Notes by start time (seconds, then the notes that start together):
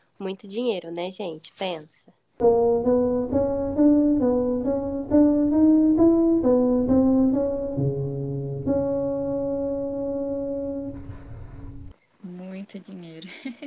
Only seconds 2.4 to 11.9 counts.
2.40 A#3
2.84 B3
3.31 C#4
3.76 D4
4.20 B3
4.64 C#4
5.11 D4
5.51 D#4
5.97 E4
6.43 B3
6.88 C4
7.32 C#4
7.76 C#3
8.66 C#4